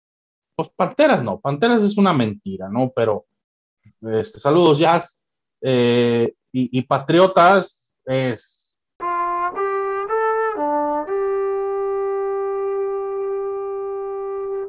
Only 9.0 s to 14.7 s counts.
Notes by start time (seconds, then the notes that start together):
9.00 F4
9.55 G4
10.08 A4
10.56 D4
11.07 G4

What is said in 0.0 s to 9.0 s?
Pues Panteras no, Panteras es una mentira, ¿no? Pero este, saludos, Jazz. Eh, y, Patriotas es,